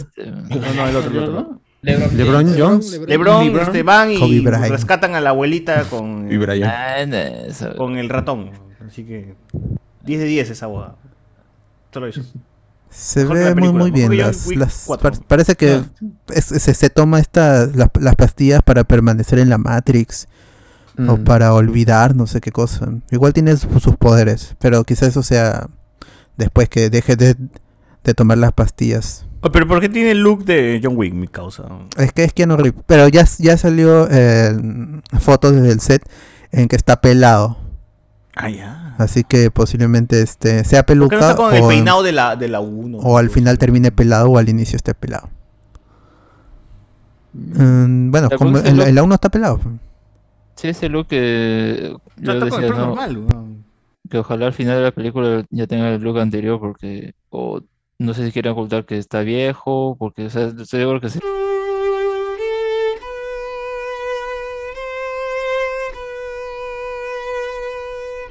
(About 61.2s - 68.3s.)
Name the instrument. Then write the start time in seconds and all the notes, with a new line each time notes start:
violin
61.20 G4
62.38 A4
63.01 B4
64.74 C5
65.93 B4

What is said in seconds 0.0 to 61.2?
este, No, no, el otro, el otro. LeBron, LeBron Jones. LeBron, LeBron. este, van y rescatan a la abuelita con, con el ratón. Así que 10 de 10 esa boda. Solo eso. Se que ve muy muy bien. que Las, las- 4. par- parece que es- se, se toma esta, las, las pastillas para permanecer en la Matrix o Mm. para olvidar no sé qué cosa. Igual tiene su- sus poderes, pero quizás eso sea después que deje de, de tomar las pastillas. Oh, Pero ¿por qué tiene el look de John Wick, mi causa? Es que es Keanu Reeves, pero ya, ya salió eh, fotos desde el set en que está pelado. Ah, ya. Así que posiblemente este sea ¿Por qué peluca no está con el o, peinado de la, de la 1? o al final termine pelado o al inicio esté pelado. Mm, bueno, como en, la- en la 1 está pelado. Sí, ese look que yo el decía, ¿no? normal. que ojalá al final de la película ya tenga el look anterior porque o no sé si quieren ocultar que está viejo porque o sea, estoy seguro que si